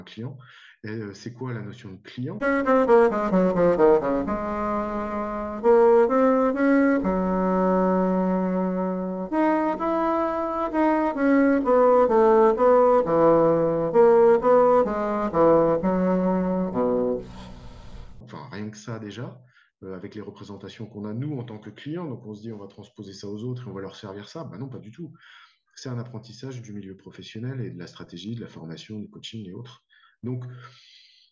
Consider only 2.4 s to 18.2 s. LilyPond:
\new Staff \with { instrumentName = "bassoon" } { \time 4/4 \tempo 4 = 130 cis'8 c'8 ais8 gis8 fis8 f8 dis8 cis8 | gis2. ais4 | c'4 cis'4 fis2~ | fis2. dis'4 |
e'2 dis'4 cis'4 | b4 a4 b4 e4~ | e4 ais4 b4 gis4 | e4 fis2 b,4 | }